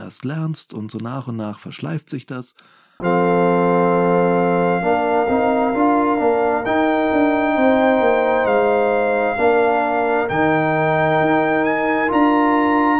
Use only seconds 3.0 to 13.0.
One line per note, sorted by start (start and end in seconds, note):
3.00 4.81 F3
3.00 4.81 C4
3.00 4.84 A4
3.00 6.65 F5
4.81 5.27 A#3
4.81 5.27 D4
4.81 7.54 A#4
5.28 5.74 C4
5.28 5.73 D#4
5.74 6.19 D4
5.74 6.18 F4
6.18 6.65 A#3
6.18 6.63 D4
6.65 7.11 D#4
6.65 9.37 D#4
6.65 8.46 G5
7.12 7.56 D4
7.54 8.00 C4
7.54 9.36 C5
8.00 8.45 A#3
8.45 9.36 G#3
8.45 10.27 F5
9.37 10.28 A#3
9.37 10.27 D4
9.37 13.00 A#4
10.28 11.20 D#3
10.28 12.07 D#4
10.28 11.64 G5
11.20 12.11 D#4
11.64 12.09 G#5
12.07 13.00 D4
12.07 12.98 F4
12.07 13.00 A#5